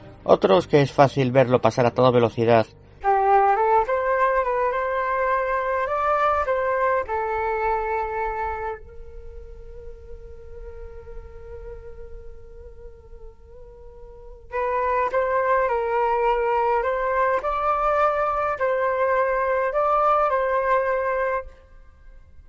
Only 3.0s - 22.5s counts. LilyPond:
\new Staff \with { instrumentName = "flute" } { \time 4/4 \tempo 4 = 104 g'4 a'8 c''4 b'8 c''4~ | c''4 d''4 c''4 a'4~ | a'2 ais'2~ | ais'1~ |
ais'1 | b'4 c''4 ais'2 | c''4 d''2 c''4~ | c''4 d''4 c''2 | }